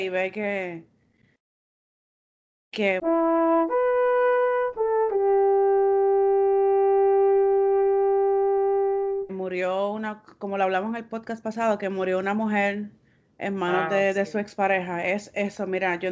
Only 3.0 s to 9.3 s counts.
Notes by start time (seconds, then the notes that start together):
3.02 E4
3.68 B4
4.76 A4
5.10 G4